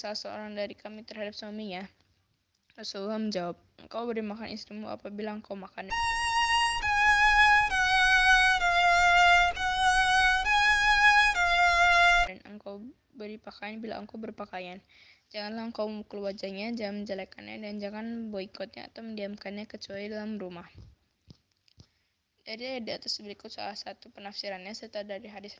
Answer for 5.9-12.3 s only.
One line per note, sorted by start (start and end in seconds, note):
5.90 6.81 A#5
6.82 7.69 G#5
7.69 8.60 F#5
8.60 9.51 F5
9.56 10.45 F#5
10.45 11.35 G#5
11.35 12.26 F5